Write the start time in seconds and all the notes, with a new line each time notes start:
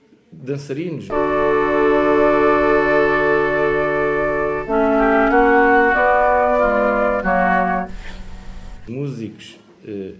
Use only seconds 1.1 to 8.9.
1.10 D3 F#4 A4 D5
4.66 A3 C#4 E5
4.97 G4
5.29 A#3 F#4 F#5
5.93 B3 D5
6.58 G#3 F4
7.22 F#3 A#3 F#4 C#5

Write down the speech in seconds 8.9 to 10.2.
músicos eh,